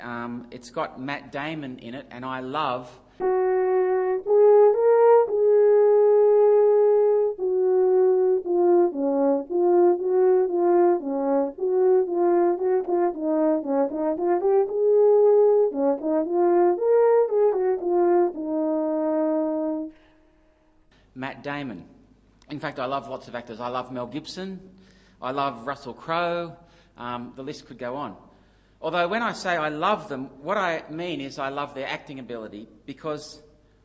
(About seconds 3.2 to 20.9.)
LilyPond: \new Staff \with { instrumentName = "horn" } { \time 4/4 \tempo 4 = 115 fis'2 gis'4 ais'4 | gis'1 | fis'2 f'4 cis'4 | f'4 fis'4 f'4 cis'4 |
fis'4 f'4 fis'8 f'8 dis'4 | cis'8 dis'8 f'8 g'8 gis'2 | cis'8 dis'8 f'4 ais'4 gis'8 fis'8 | f'4 dis'2. | }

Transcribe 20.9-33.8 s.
Matt Damon. In fact, I love lots of actors. I love Mel Gibson. I love Russell Crowe. Um, the list could go on. Although when I say I love them, what I mean is I love their acting ability because